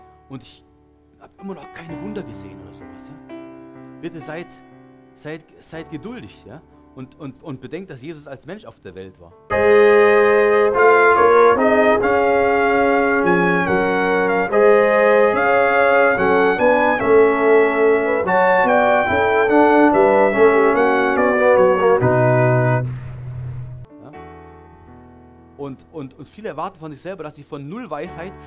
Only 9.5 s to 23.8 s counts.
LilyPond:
<<
  \new Staff \with { instrumentName = "trumpet" } { \time 4/4 \tempo 4 = 144 dis''2. f''4 | cis''4 dis''4 f''2~ | f''4 gis''4 fis''4. f''8 | dis''2 f''2 |
fis''4 gis''4 e''2~ | e''4 a''4 g''2 | fis''4 e''2 fis''4 | d''4 cis''4 b'2 | }
  \new Staff \with { instrumentName = "horn" } { \time 4/4 c''1 | ais'4 gis'2.~ | gis'2 ais'2 | c''2 cis''2 |
a'4 b'4 a'2~ | a'8 b'8 cis''4 d''4 a'4~ | a'4 b'4 a'8 g'8 fis'4~ | fis'1 | }
  \new Staff \with { instrumentName = "trombone" } { \time 4/4 gis'2. f'4~ | f'4 dis'4 cis'2~ | cis'1 | gis'1 |
cis'4 d'4 cis'2~ | cis'4 fis'2 e'4 | d'2 cis'2~ | cis'8 b4 ais8 dis'2 | }
  \new Staff \with { instrumentName = "tuba" } { \time 4/4 gis2. a4 | ais4 c'4 cis'2~ | cis'4 f4 fis2 | gis2 cis'2 |
fis4 b4 a2~ | a4 fis4 b4 cis'4 | d'4 g4 a4 ais4 | b4 fis4 b,2 | }
>>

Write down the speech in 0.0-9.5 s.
und ich habe immer noch keine Wunder gesehen oder sowas. Ja? Bitte seid, seid, seid geduldig ja? und, und, und bedenkt, dass Jesus als Mensch auf der Welt war.